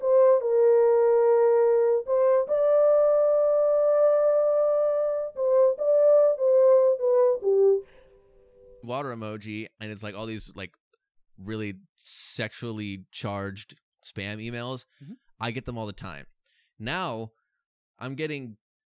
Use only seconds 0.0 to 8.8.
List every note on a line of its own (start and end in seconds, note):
0.00 0.41 C5
0.41 2.05 A#4
2.06 2.47 C5
2.47 5.35 D5
5.35 5.76 C5
5.78 6.37 D5
6.37 6.99 C5
6.99 7.40 B4
7.42 7.83 G4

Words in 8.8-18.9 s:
water emoji, and it's like all these like really sexually charged spam emails. Mhm. I get them all the time. Now I'm getting